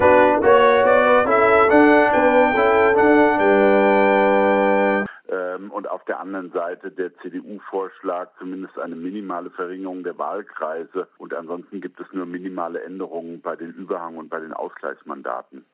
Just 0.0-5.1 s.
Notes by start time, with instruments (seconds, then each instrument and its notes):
0.00 tuba B3, trombone D4, horn F#4, trumpet B4
0.42 tuba A#3, trombone F#4, horn C#5, trumpet C#5
0.83 tuba B3, trumpet D5
1.03 horn B4
1.24 tuba C#4, trombone E4, horn A4, trumpet E5
1.69 trombone D4, tuba D4, trumpet F#5
2.12 tuba B3, horn B4, trumpet G5
2.51 tuba C#4, trombone E4, horn A4
2.94 trombone D4, tuba D4, trumpet F#5
3.37 tuba G3, horn B4, trumpet G5